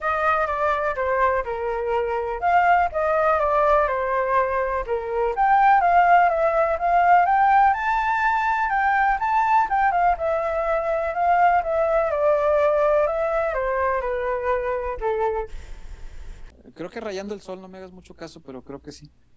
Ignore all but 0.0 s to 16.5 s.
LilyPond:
\new Staff \with { instrumentName = "flute" } { \time 4/4 \tempo 4 = 124 dis''4 d''4 c''4 ais'4~ | ais'4 f''4 dis''4 d''4 | c''2 ais'4 g''4 | f''4 e''4 f''4 g''4 |
a''2 g''4 a''4 | g''8 f''8 e''2 f''4 | e''4 d''2 e''4 | c''4 b'2 a'4 | }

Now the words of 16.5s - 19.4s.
creo que Rayando el Sol, no me hagas mucho caso, pero creo que sí.